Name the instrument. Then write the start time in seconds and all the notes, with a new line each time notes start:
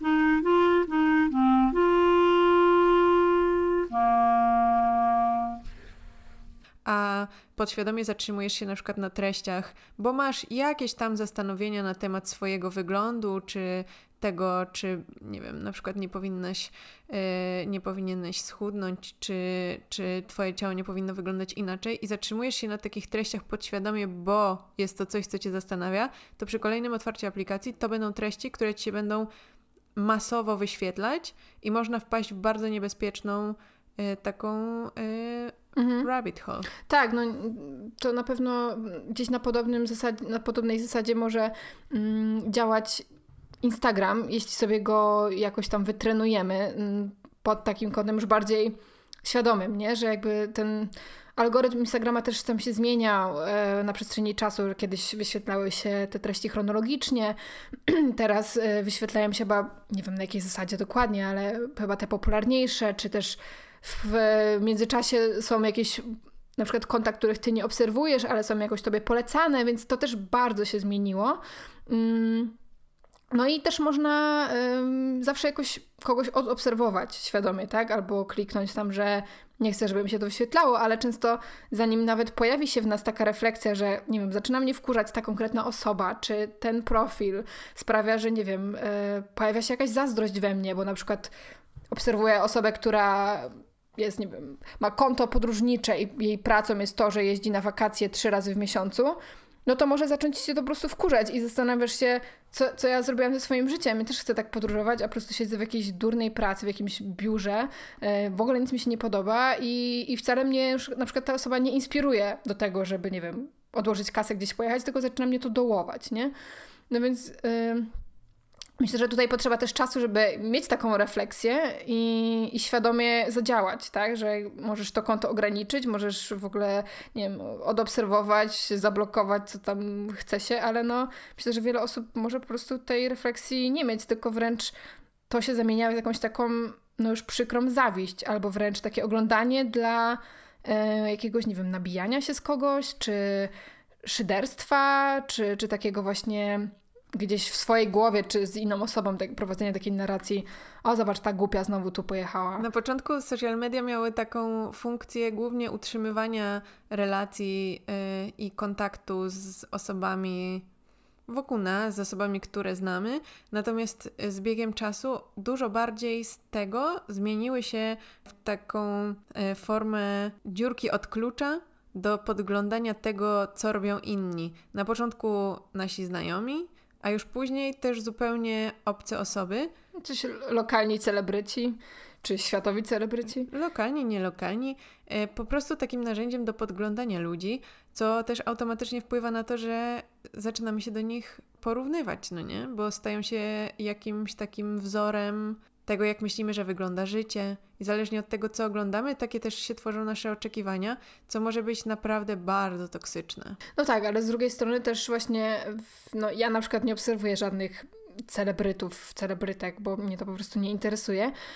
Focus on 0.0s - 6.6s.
clarinet
0.00 D#4
0.42 F4
0.87 D#4
1.29 C4
1.72 F4
3.89 A#3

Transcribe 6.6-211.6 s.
a podświadomie zatrzymujesz się na przykład na treściach, bo masz jakieś tam zastanowienia na temat swojego wyglądu, czy tego, czy nie wiem, na przykład nie powinnaś, yy, nie powinieneś schudnąć, czy, czy twoje ciało nie powinno wyglądać inaczej i zatrzymujesz się na takich treściach podświadomie, bo jest to coś, co cię zastanawia, to przy kolejnym otwarciu aplikacji to będą treści, które ci się będą masowo wyświetlać i można wpaść w bardzo niebezpieczną yy, taką yy, Mhm. Rabbit hole. Tak, no to na pewno gdzieś na, podobnym zasadzie, na podobnej zasadzie może mm, działać Instagram, jeśli sobie go jakoś tam wytrenujemy mm, pod takim kątem już bardziej świadomym, nie? że jakby ten algorytm Instagrama też tam się zmieniał e, na przestrzeni czasu, że kiedyś wyświetlały się te treści chronologicznie, teraz e, wyświetlają się chyba, nie wiem na jakiej zasadzie dokładnie, ale chyba te popularniejsze, czy też w międzyczasie są jakieś na przykład konta, których ty nie obserwujesz, ale są jakoś tobie polecane, więc to też bardzo się zmieniło. Mm. No i też można zawsze jakoś kogoś odobserwować świadomie, tak? Albo kliknąć tam, że nie chcę, żeby mi się to wyświetlało, ale często zanim nawet pojawi się w nas taka refleksja, że nie wiem, zaczyna mnie wkurzać ta konkretna osoba, czy ten profil sprawia, że nie wiem, yy, pojawia się jakaś zazdrość we mnie, bo na przykład obserwuję osobę, która jest, nie wiem, ma konto podróżnicze i jej pracą jest to, że jeździ na wakacje trzy razy w miesiącu, no to może zacząć się to po prostu wkurzać i zastanawiasz się, co, co ja zrobiłam ze swoim życiem. Ja też chcę tak podróżować, a po prostu siedzę w jakiejś durnej pracy, w jakimś biurze. E, w ogóle nic mi się nie podoba i, i wcale mnie już na przykład ta osoba nie inspiruje do tego, żeby, nie wiem, odłożyć kasę gdzieś pojechać, tylko zaczyna mnie to dołować, nie? No więc... Yy Myślę, że tutaj potrzeba też czasu, żeby mieć taką refleksję i, i, świadomie zadziałać, tak? Że możesz to konto ograniczyć, możesz w ogóle, nie wiem, odobserwować, zablokować, co tam chce się, ale no myślę, że wiele osób może po prostu tej refleksji nie mieć, tylko wręcz to się zamienia w jakąś taką, no już przykrą zawiść, albo wręcz takie oglądanie dla e, jakiegoś, nie wiem, nabijania się z kogoś, czy szyderstwa, czy, czy takiego właśnie gdzieś w swojej głowie, czy z inną osobą tak, prowadzenie takiej narracji, o zobacz, ta głupia znowu tu pojechała. Na początku social media miały taką funkcję głównie utrzymywania relacji yy, i kontaktu z osobami wokół nas, z osobami, które znamy. Natomiast z biegiem czasu dużo bardziej z tego zmieniły się w taką yy, formę dziurki od klucza, do podglądania tego, co robią inni. Na początku nasi znajomi, a już później też zupełnie obce osoby. Coś lokalni celebryci, czy światowi celebryci? Lokalni, nielokalni. E, po prostu takim narzędziem do podglądania ludzi, co też automatycznie wpływa na to, że zaczynamy się do nich porównywać, no nie? Bo stają się jakimś takim wzorem tego, jak myślimy, że wygląda życie. I zależnie od tego, co oglądamy, takie też się tworzą nasze oczekiwania, co może być naprawdę bardzo toksyczne. No tak, ale z drugiej strony też właśnie, no ja na przykład nie obserwuję żadnych celebrytów, celebrytek, bo mnie to po prostu nie interesuje,